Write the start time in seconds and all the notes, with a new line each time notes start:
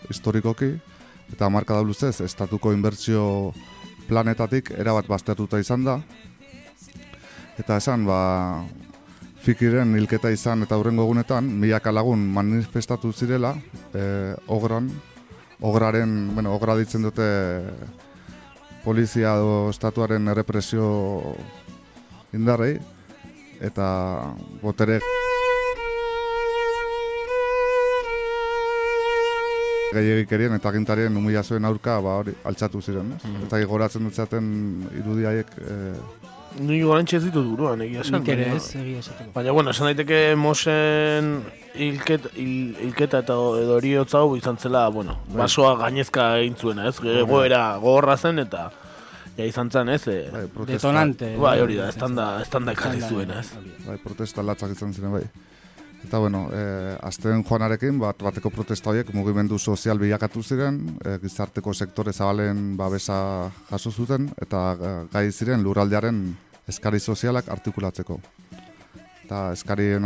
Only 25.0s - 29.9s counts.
25.00 B4
25.76 A#4
27.27 B4
28.03 A#4